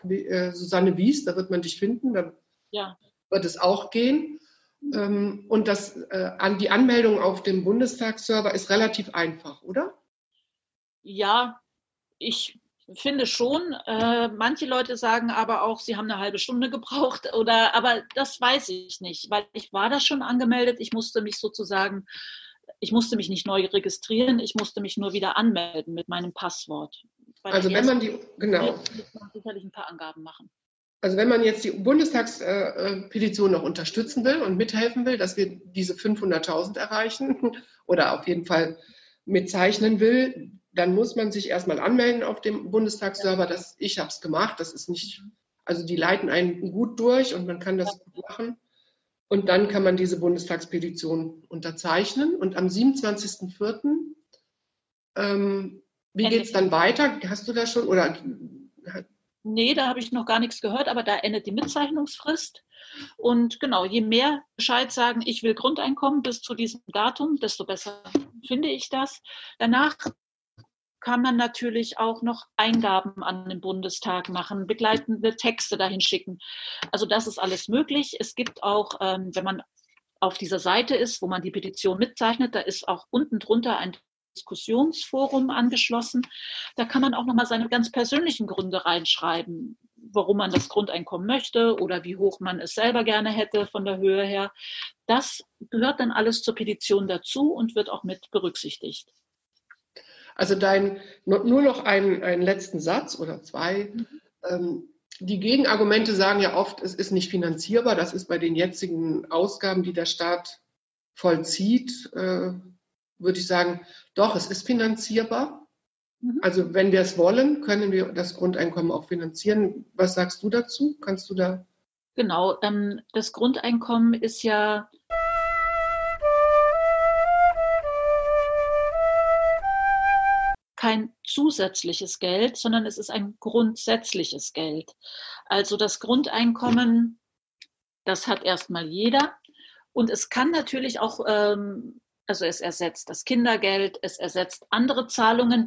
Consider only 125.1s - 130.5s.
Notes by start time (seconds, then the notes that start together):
125.10 E5
126.21 D5
126.72 E5
127.25 F5
127.54 E5
127.82 D5
128.91 E5
129.61 G5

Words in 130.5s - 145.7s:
kein zusätzliches Geld, sondern es ist ein grundsätzliches Geld. Also das Grundeinkommen, das hat erstmal jeder. Und es kann natürlich auch, ähm, also es ersetzt das Kindergeld, es ersetzt andere Zahlungen